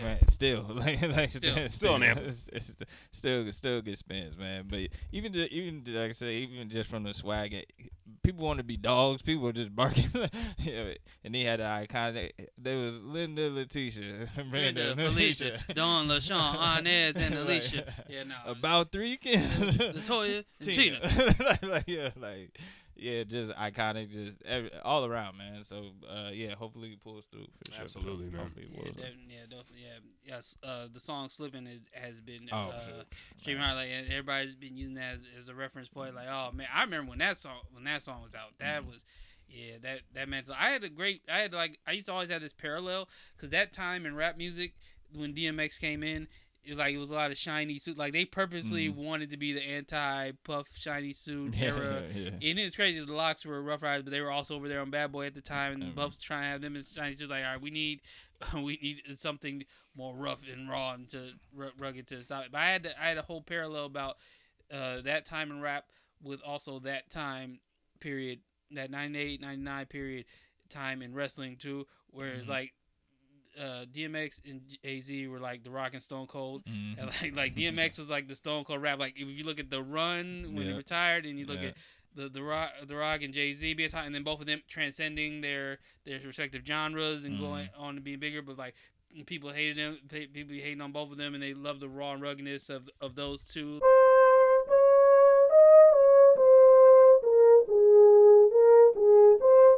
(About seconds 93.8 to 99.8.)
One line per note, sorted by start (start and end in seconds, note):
93.81 94.67 C5
94.67 95.49 C#5
95.49 95.92 D#5
95.93 96.35 C#5
96.36 97.22 C5
97.22 97.65 A#4
97.67 98.50 G#4
98.50 98.93 A#4
98.95 99.38 G#4
99.40 99.77 C5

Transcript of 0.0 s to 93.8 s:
man, still, like, like Still. Still an anthem. It's, it's still, still good spins, man. But even, ju- even like I say, even just from the swag, it- people want to be dogs. People were just barking. Yeah, and he had the iconic. There was Linda, Letitia, Brenda, Brenda, Felicia, Dawn, LaShawn, Inez, and. Alicia. Yeah, no. About three kids. Latoya and Tina. like, like, yeah, like yeah, just iconic, just every, all around, man. So uh, yeah, hopefully he pulls through for sure. Absolutely, man. Hopefully he Yeah, pulls definitely, yeah, definitely, yeah. Yes, uh, the song "Slipping" is, has been Oh, uh, streaming hard. Like everybody's been using that as, as a reference point. Like, oh man, I remember when that song when that song was out. That Mm-hmm. was, yeah, that that meant. I had a great. I had like I used to always have this parallel because that time in rap music when DMX came in. It was like it was a lot of shiny suit. Like they purposely wanted to be the anti-puff shiny suit Mm-hmm. Yeah, era. yeah, And it's crazy. The LOX were Ruff Ryders, but they were also over there on Bad Boy at the time, and Mhm. Buffs trying to have them in shiny Chinese. Like, all right, we need, we need something more rough and raw and to ru- rugged to stop it. But I had to, I had a whole parallel about uh, that time in rap with also that time period, that 98, 99 period time in wrestling too, where it's Mhm. like uh, DMX and AZ were like the Rock and Stone Cold, Mhm. and like like DMX was like the Stone Cold rap. Like if you look at the Run when he retired, and you look Yeah. at the the Rock, the Rock and Jay Z being and then both of them transcending their their respective genres and Mhm. going on to being bigger, but like. People hated them. People hating on both of them, and they love the raw and ruggedness of of those two.